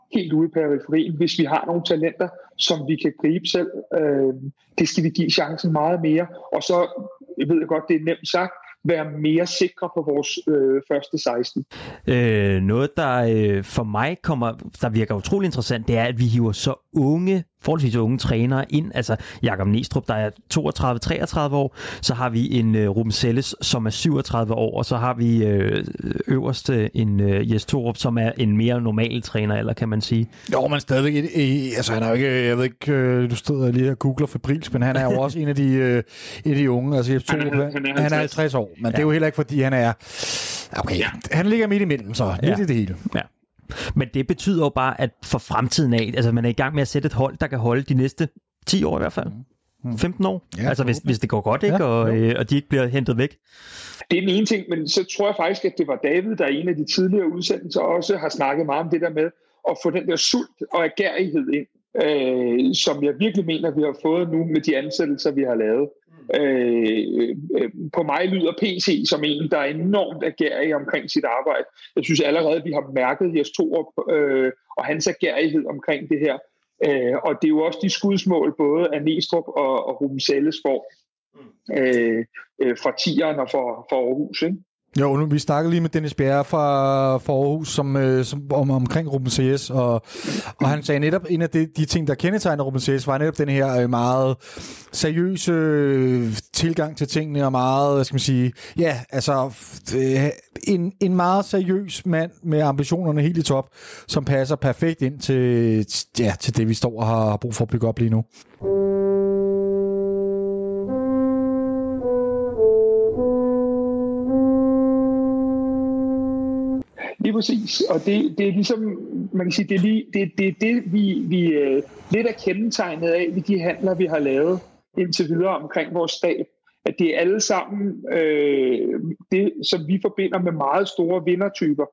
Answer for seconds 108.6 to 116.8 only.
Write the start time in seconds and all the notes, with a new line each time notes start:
108.62 G3
110.86 C4
112.00 B3
112.55 A3
113.15 B3
114.25 C4